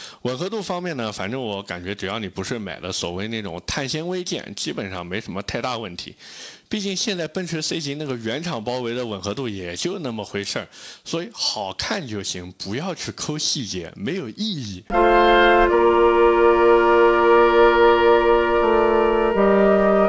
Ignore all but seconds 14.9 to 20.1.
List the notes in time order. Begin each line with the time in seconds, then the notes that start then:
14.90 A3 F4 C5 F5
15.68 A#3 A#4 D5
18.61 A3
19.34 G3 G4 D#5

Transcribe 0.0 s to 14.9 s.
吻合度方面呢，反正我感觉只要你不是买的所谓那种碳纤维件，基本上没什么太大问题。毕竟现在奔驰 C 级那个原厂包围的吻合度也就那么回事儿，所以好看就行，不要去抠细节，没有意义。